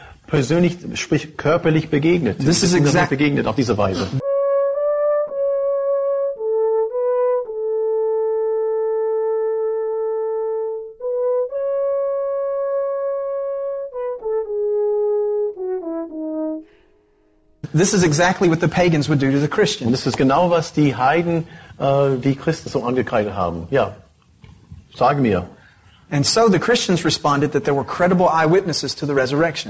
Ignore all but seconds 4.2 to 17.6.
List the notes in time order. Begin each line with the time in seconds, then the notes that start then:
4.20 C#5
4.73 D5
5.28 C#5
6.36 A4
6.90 B4
7.45 A4
10.99 B4
11.49 C#5
13.92 B4
14.21 A4
14.45 G#4
15.56 F#4
15.81 E4
16.09 D#4